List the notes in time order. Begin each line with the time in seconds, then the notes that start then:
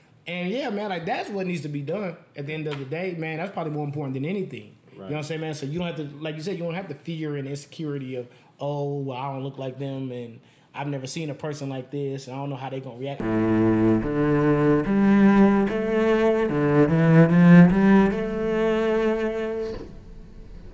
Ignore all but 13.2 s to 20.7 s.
13.20 A2
14.03 D3
14.85 G3
15.68 A3
16.49 D3
16.89 E3
17.29 F3
17.70 G3
18.11 A3